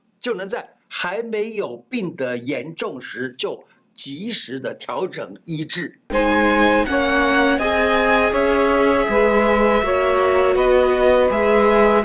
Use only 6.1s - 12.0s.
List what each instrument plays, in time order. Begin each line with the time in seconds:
6.10 cello G#3, viola D#4, saxophone C5, violin G#5
6.85 cello A#3, viola C#4, saxophone C#5, violin F#5
7.58 cello C4, viola G#4, saxophone D#5, violin G#5
8.31 cello C#4, saxophone C#5, violin E5
9.08 cello G#3, saxophone B4
9.82 cello A#3, viola F#4, saxophone C#5
10.54 cello B3, saxophone B4, violin D#5
11.29 cello G#3, viola G#4, violin E5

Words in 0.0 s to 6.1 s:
就能在还没有病的严重时，就及时的调整医治。